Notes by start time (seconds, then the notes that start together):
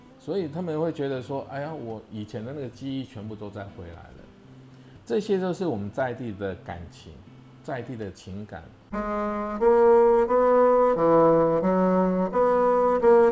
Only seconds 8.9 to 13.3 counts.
8.92 G#3
9.59 A#3
10.27 B3
10.95 E3
11.61 F#3
12.32 B3
13.01 A#3